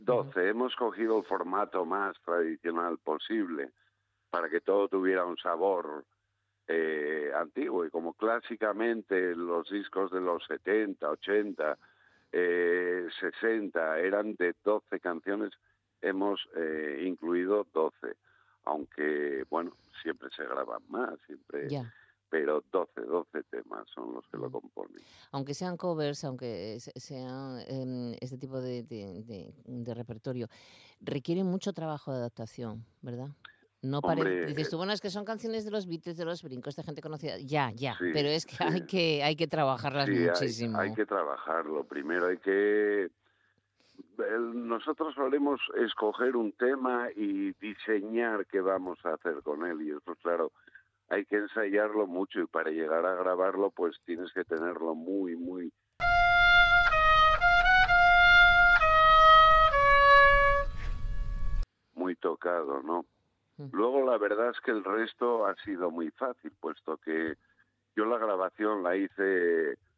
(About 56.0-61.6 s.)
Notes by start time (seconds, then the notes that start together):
56.00 F5
56.90 D#5
57.40 F5
57.64 F#5
57.87 F5
58.79 D#5
59.71 C#5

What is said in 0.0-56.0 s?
12. Hemos cogido el formato más tradicional posible para que todo tuviera un sabor eh, antiguo. Y como clásicamente los discos de los 70, 80, eh, 60 eran de 12 canciones, hemos eh, incluido 12. Aunque, bueno, siempre se graban más, siempre pero 12, 12 temas son los que lo componen. Aunque sean covers, aunque sean em, este tipo de, de, repertorio, requiere mucho trabajo de adaptación, ¿verdad? No parece, dices tú, bueno, es que son canciones de los Beatles, de los brincos, de gente conocida. Ya, ya, pero es que hay que hay que trabajarlas muchísimo. Hay, hay, que trabajarlo. Primero hay que nosotros solemos escoger un tema y diseñar qué vamos a hacer con él y eso claro hay que ensayarlo mucho y para llegar a grabarlo pues tienes que tenerlo muy, muy,